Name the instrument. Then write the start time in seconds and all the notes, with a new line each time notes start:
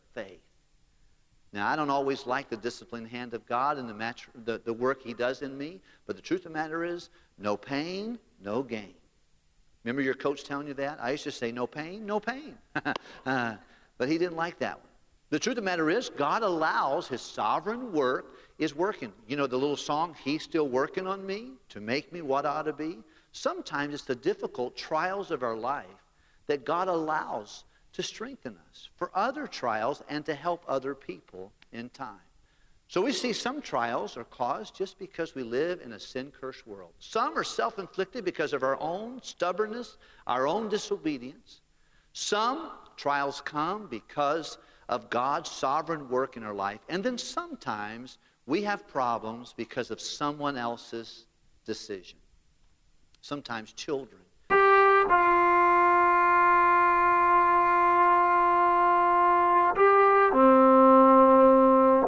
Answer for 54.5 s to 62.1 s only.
trombone
54.50 G4
55.09 F4
59.75 G4
60.32 C4